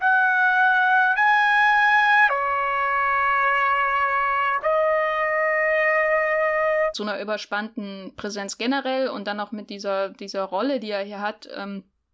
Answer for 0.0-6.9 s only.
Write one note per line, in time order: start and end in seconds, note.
0.00 1.15 F#5
1.15 2.29 G#5
2.29 4.59 C#5
4.62 6.93 D#5